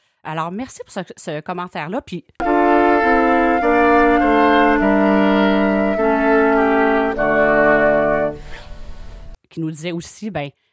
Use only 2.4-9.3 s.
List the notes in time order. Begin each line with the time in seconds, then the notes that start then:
2.40 D4 F4 A4 F5
3.01 C4 E4
3.61 A#3 D4 D5
4.20 A3 C5
4.78 G3 A#4 E5
5.96 A3 C#4 A4
6.56 G4
7.15 D3 A3 F#4 D5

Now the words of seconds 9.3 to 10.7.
qui nous disait aussi, ben,